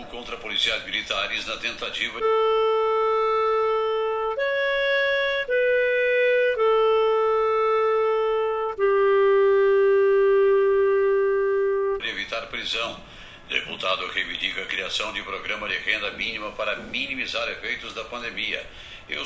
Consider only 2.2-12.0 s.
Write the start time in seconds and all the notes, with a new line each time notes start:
2.20 A4
4.37 C#5
5.47 B4
6.56 A4
8.77 G4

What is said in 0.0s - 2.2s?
contra policiais militares na tentativa